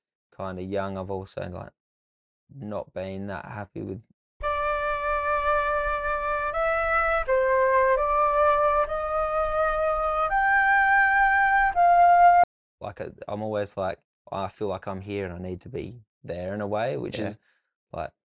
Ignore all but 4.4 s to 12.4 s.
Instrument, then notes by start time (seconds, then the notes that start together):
flute
4.42 D5
6.52 E5
7.27 C5
7.96 D5
8.87 D#5
10.29 G5
11.74 F5